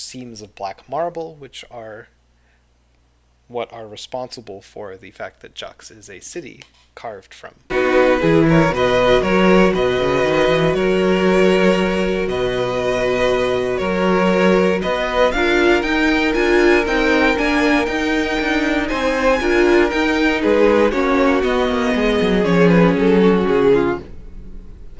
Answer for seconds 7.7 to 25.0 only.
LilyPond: <<
  \new Staff \with { instrumentName = "violin" } { \time 4/4 \tempo 4 = 118 b'4. cis''8 dis''4 cis''4 | dis''2 cis''2~ | cis''4 dis''2. | cis''2 dis''4 f''4 |
g''4 gis''4 g''4 gis''4 | g''2 gis''2 | g''4 b'4 cis''4 dis''4~ | dis''4 cis''8 b'8 a'4 gis'4 | }
  \new Staff \with { instrumentName = "violin" } { \time 4/4 fis'4 gis'8 ais'8 b'4 ais'4 | b'2 ais'2~ | ais'4 b'2. | ais'2 b'4 ais'4~ |
ais'1~ | ais'2 c''4 ais'4~ | ais'4 gis'4 fis'2 | gis'2~ gis'8 fis'4 f'8 | }
  \new Staff \with { instrumentName = "viola" } { \time 4/4 dis'4 e'4 fis'2~ | fis'1~ | fis'1~ | fis'2. f'4 |
dis'4 f'4 dis'4 d'4 | dis'2. f'4 | dis'2 cis'4 b4~ | b4 cis'2. | }
  \new Staff \with { instrumentName = "cello" } { \time 4/4 b4 e4 b,4 fis4 | b,8 cis8 dis8 e8 fis2~ | fis4 b,2. | fis2 b4 d'4 |
dis'4 d'4 c'4 ais4 | dis'4 d'4 c'4 d'4 | dis'4 gis4 ais4 b8 ais8 | gis8 fis8 f4 fis4 cis4 | }
>>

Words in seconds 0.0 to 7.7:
seams of black marble, which are what are responsible for the fact that Jux is a city carved from